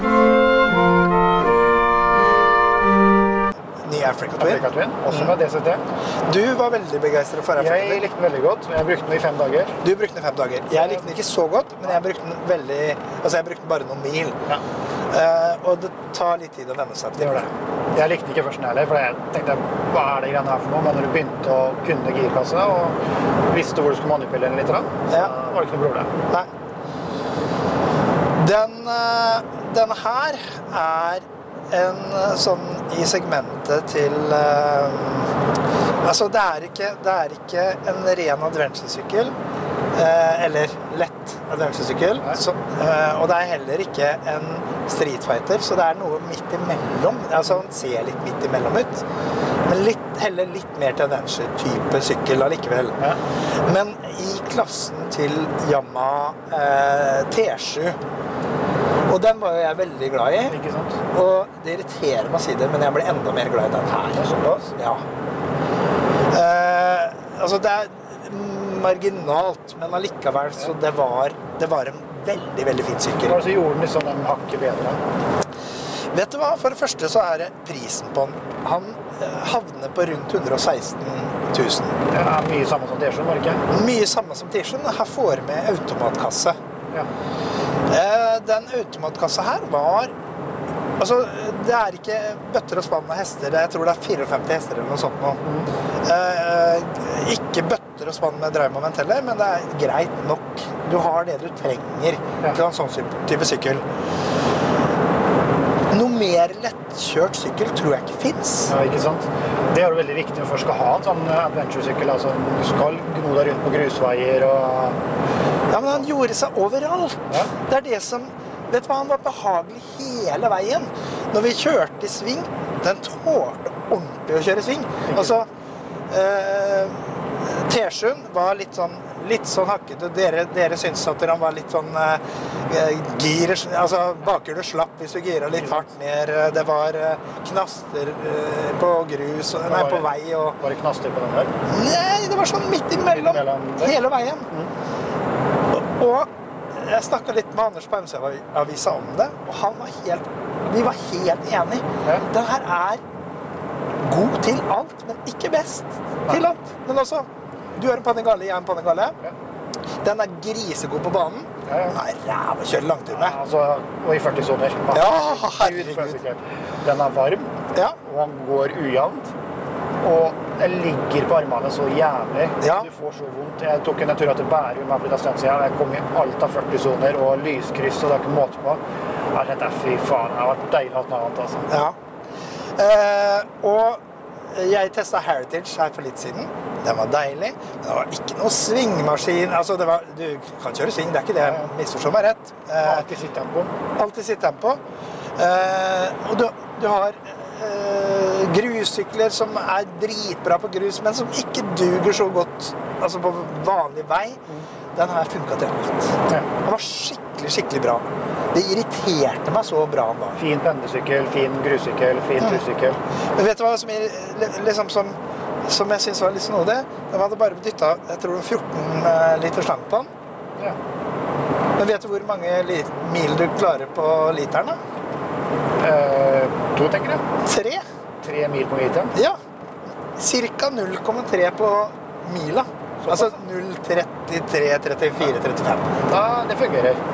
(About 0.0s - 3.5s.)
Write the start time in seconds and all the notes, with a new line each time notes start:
0.00 A3 C4 C5 F5
0.70 F3 F4 A#4
1.08 A4 D#5
1.42 A#3 A#4 D5
2.15 G#3
2.81 G3 G4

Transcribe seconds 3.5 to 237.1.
ny Africa Twin. Africa Twin, også fra DCT. Du var veldig begeistret for Africa Jeg Twin. likte den veldig godt. Jeg brukte den i fem dager. Du brukte den i fem dager. Jeg likte den ikke så godt, men jeg brukte den veldig Altså, jeg brukte den bare noen mil. Ja, Uh, og det tar litt tid å venne seg til det. Jeg likte den ikke først heller, for jeg tenkte hva er det greiene her for noe? Men når du begynte å kunne girkasse og visste hvor du skulle manipulere den litt, så Ja. var det ikke noe problem. Nei. Den, eh, den her er en eh, sånn i segmentet til eh, Altså, det er ikke, det er ikke en ren adventuresykkel. Eh, eller lett adventure-sykkel. så- eh, Og det er heller ikke en streetfighter, så det er noe midt imellom. Altså, den ser litt midt imellom ut. Men litt, heller litt mer til adventure-type sykkel allikevel. Ja. Men i klassen til Yamaha eh, T7 Og den var jo jeg veldig glad i. Ikke sant? Og det irriterer meg å si det, men jeg ble enda mer glad i den her. Såpass? Ja. Eh, altså, det er marginalt, men allikevel så det var, det var en veldig, veldig fin sykkel. det gjorde den liksom en hakket bedre? Vet du hva? For det første så er det prisen på den. Han eh, havner på rundt 116 000. Det er mye samme som T-skjorten, var det ikke? Mye samme som T-skjorten. Her får vi med automatkasse. Ja. Eh, Den automatkassa her var Altså, det er ikke bøtter og spann av hester. Jeg tror det er 54 hester eller noe sånt nå. Eh, ikke bøtter og spann med drivmoment heller, men det er greit nok. Du har det du trenger Ja. til en sånn type sykkel. Noe mer lettkjørt sykkel tror jeg ikke fins. Ja, ikke sant? Det er jo veldig viktig når du skal ha en sånn adventure-sykkel. Altså, du skal gno deg rundt på grusveier og Ja, men han gjorde seg overalt. Ja. Det er det som Vet du hva, han var behagelig hele veien. Når vi kjørte i sving, den tålte ordentlig å kjøre i sving. Altså eh, T7-en var litt sånn litt sånn hakkete. Dere, dere syns at han var litt sånn eh, gir, Altså bakhjulet slapp hvis du gira litt hardt ned. Det var eh, knaster eh, på grus og- Nei, på vei og det knaster på den der. Nei, det var sånn midt imellom. Hele veien. Og, og jeg snakka litt med Anders på MC-avisa om det, og han var helt Vi var helt enige. Ja. Den her er god til alt, men ikke best til alt. Men også Du er en Panigale, jeg er en Panigale. Ja. Den er grisegod på banen. Ja, ja. Den er ræva å kjøre langtur Ja, med. altså, og i 40 soner. Ja, herregud. Den er varm, Ja. og han går ujevnt. Og jeg ligger på armene så jævlig. Ja. Du får så vondt. Jeg tok en tur til Bærum for litt stund siden. Jeg kom i alt av 40 soner og lyskryss, og det er ikke måte på. Jeg tenkte fy faen, det har vært deilig å ha noe annet. altså. Ja. Eh, og jeg testa Heritage her for litt siden. Den var deilig. Men det var ikke noe svingmaskin. Altså, det var, du kan kjøre sving, det er ikke det. Misforstå meg rett. Eh, Alltid sitttempo. alltid sitttempo. Eh, og du, du har eh, grussykler som er dritbra på grus, men som ikke duger så godt altså på vanlig vei. Den her funka til alt. Ja. Den var skikkelig, skikkelig bra. Det irriterte meg så bra han var. Fin pendlesykkel, fin grussykkel, fin tursykkel. Men vet du hva som, liksom, som, som jeg syns var litt snodig? De hadde bare dytta jeg tror det var 14 eh, liter slang på den. Ja. Men vet du hvor mange mil du klarer på literen? da? Eh, to, tenker jeg. Tre? Tre mil på literen. Ja. Ca. 0,3 på mila. Altså 0,33, 34, 35. Ja, det fungerer.